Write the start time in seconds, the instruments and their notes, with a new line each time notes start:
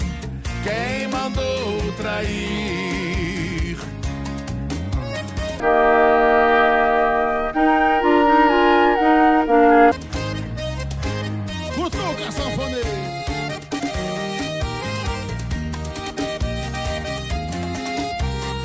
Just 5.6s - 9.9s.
5.60 bassoon D#3, clarinet A#3, oboe G4, flute D#5
7.53 clarinet D#4, bassoon D#4, oboe A#4, flute G5
8.00 bassoon D4, clarinet F4, flute A#5
8.25 clarinet D#4
8.48 clarinet F4, flute G#5
8.95 bassoon D#4, clarinet D#4, flute F#5
9.46 bassoon A#3, clarinet D4, flute F5
9.68 oboe G#4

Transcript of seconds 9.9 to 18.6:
Cutuca, sanfoneiro.